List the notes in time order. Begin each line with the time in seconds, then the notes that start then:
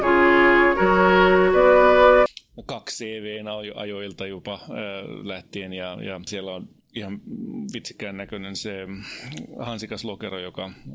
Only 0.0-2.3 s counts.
0.00 C#3 F4 G#4 C#5
0.75 F#3 F#4 A#4
1.53 B3 B4 D5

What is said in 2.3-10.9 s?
kaksi CV-ajoilta jopa ää, lähtien ja, ja siellä on ihan vitsikään näköinen se hansikas lokero, joka